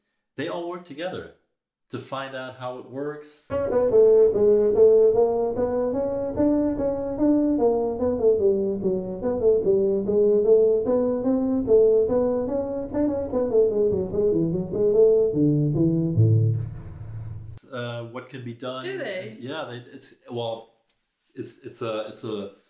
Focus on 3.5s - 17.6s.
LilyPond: \new Staff \with { instrumentName = "tuba" } { \time 4/4 \tempo 4 = 147 cis'8 b8 a4 gis4 a4 | ais4 b4 cis'4 d'4 | cis'4 d'4 ais4 b8 a8 | g4 fis4 b8 a8 g4 |
gis4 a4 b4 c'4 | a4 b4 cis'4 d'8 cis'8 | b8 a8 gis8 fis8 gis8 e8 fis8 gis8 | a4 d4 e4 a,4 | }